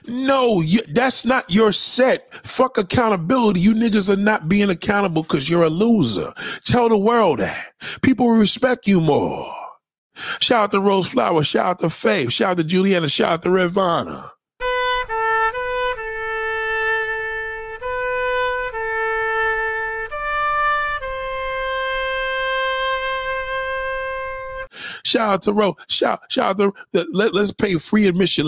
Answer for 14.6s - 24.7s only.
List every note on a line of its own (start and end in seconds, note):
14.60 15.04 B4
15.08 15.52 A4
15.52 15.96 B4
15.96 17.79 A4
17.81 18.72 B4
18.72 20.09 A4
20.10 21.00 D5
21.00 24.67 C5